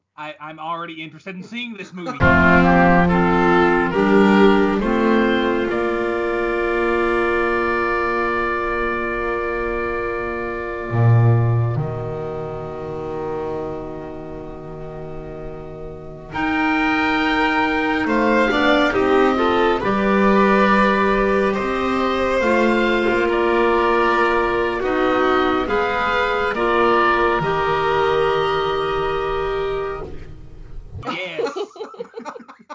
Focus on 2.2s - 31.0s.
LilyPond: <<
  \new Staff \with { instrumentName = "oboe" } { \time 4/4 \tempo 4 = 69 f'8 g'8 a'4 ais'4 c''4 | d''1~ | d''2. dis''4~ | dis''1~ |
dis''16 g''2 f''4 dis''8.~ | dis''16 d''2 dis''4 f''8.~ | f''16 d''4.~ d''16 dis''4 f''4 | d''4 dis''2. | }
  \new Staff \with { instrumentName = "violin" } { \time 4/4 c'4 f'4 g'4 f'4~ | f'1~ | f'2. fis'4~ | fis'1~ |
fis'16 ais'2 c''8 d''8 g'8 a'16~ | a'16 b'2 c''4.~ c''16~ | c''16 ais'4.~ ais'16 fis'4 b'4 | ais'1 | }
  \new Staff \with { instrumentName = "clarinet" } { \time 4/4 a8 ais8 c'4 d'4 c'4 | ais1~ | ais1~ | ais1~ |
ais16 dis'2~ dis'8 d'8 dis'8 f'16~ | f'16 g'2. f'8.~ | f'2 dis'4 gis'4 | f'4 g'2. | }
  \new Staff \with { instrumentName = "double bass" } { \time 4/4 f2 g4 a4 | ais1~ | ais2 ais,4 dis4~ | dis1~ |
dis16 dis'2 a8 b8 c'8.~ | c'16 g2 c'4 a8. | ais2 b4 gis4 | ais4 dis2. | }
>>